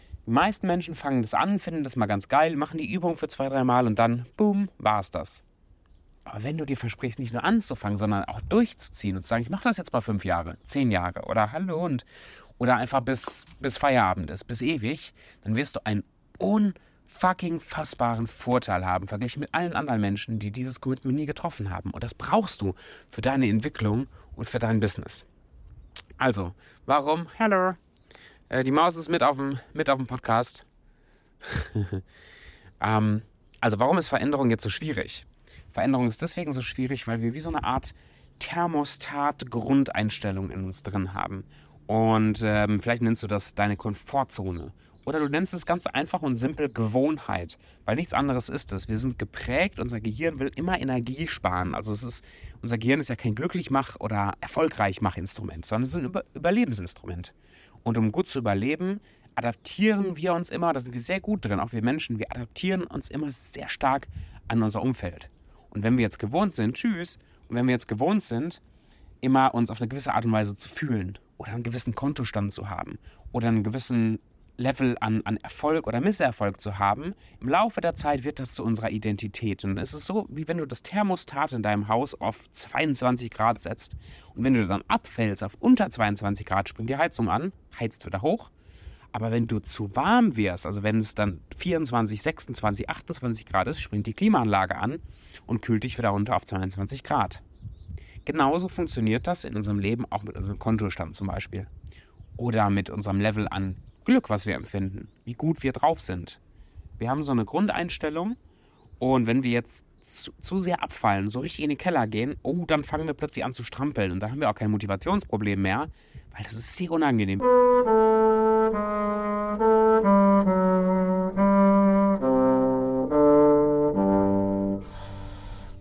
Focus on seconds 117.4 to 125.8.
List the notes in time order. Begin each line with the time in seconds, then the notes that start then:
117.40 B3
117.84 A3
118.72 G#3
119.58 A3
120.02 G3
120.44 F#3
121.36 G3
122.19 C3
123.09 D3
123.93 G2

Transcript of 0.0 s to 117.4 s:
Die meisten Menschen fangen das an, finden das mal ganz geil, machen die Übung für zwei, drei Mal und dann, boom, war es das. Aber wenn du dir versprichst, nicht nur anzufangen, sondern auch durchzuziehen und zu sagen, ich mache das jetzt mal fünf Jahre, zehn Jahre oder hallo und oder einfach bis, bis Feierabend ist, bis ewig, dann wirst du einen unfucking fassbaren Vorteil haben, verglichen mit allen anderen Menschen, die dieses Commitment nie getroffen haben. Und das brauchst du für deine Entwicklung und für dein Business. Also, warum? Hello. Äh, die Maus ist mit auf dem, mit auf dem Podcast. ähm, also, warum ist Veränderung jetzt so schwierig? Veränderung ist deswegen so schwierig, weil wir wie so eine Art Thermostat-Grundeinstellung in uns drin haben. Und ähm, vielleicht nennst du das deine Komfortzone Oder du nennst es ganz einfach und simpel Gewohnheit, weil nichts anderes ist es. Wir sind geprägt, unser Gehirn will immer Energie sparen. Also es ist, unser Gehirn ist ja kein Glücklichmach- oder Erfolgreichmach-Instrument, sondern es ist ein Über Überlebensinstrument. Und um gut zu überleben, adaptieren wir uns immer, da sind wir sehr gut drin, auch wir Menschen, wir adaptieren uns immer sehr stark an unser Umfeld. Und wenn wir jetzt gewohnt sind, tschüss, und wenn wir jetzt gewohnt sind, immer uns auf eine gewisse Art und Weise zu fühlen oder einen gewissen Kontostand zu haben oder einen gewissen Level an, an Erfolg oder Misserfolg zu haben, im Laufe der Zeit wird das zu unserer Identität. Und es ist so, wie wenn du das Thermostat in deinem Haus auf 22 Grad setzt und wenn du dann abfällst auf unter 22 Grad, springt die Heizung an, heizt wieder hoch. Aber wenn du zu warm wirst, also wenn es dann 24, 26, 28 Grad ist, springt die Klimaanlage an und kühlt dich wieder runter auf 22 Grad. Genauso funktioniert das in unserem Leben auch mit unserem Kontostand zum Beispiel. Oder mit unserem Level an Glück, was wir empfinden, wie gut wir drauf sind. Wir haben so eine Grundeinstellung und wenn wir jetzt zu, zu, sehr abfallen, so richtig in den Keller gehen, oh, dann fangen wir plötzlich an zu strampeln und dann haben wir auch kein Motivationsproblem mehr, weil das ist sehr unangenehm.